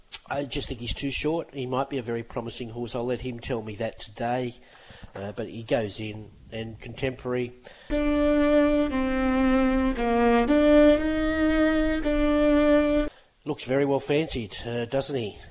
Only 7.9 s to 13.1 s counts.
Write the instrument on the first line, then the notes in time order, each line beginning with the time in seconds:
viola
7.90 D4
8.90 C4
9.96 A#3
10.48 D4
10.98 D#4
12.03 D4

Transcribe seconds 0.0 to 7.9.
I just think he's too short. He might be a very promising horse. I'll let him tell me that today. Uh, but he goes in, and Contemporary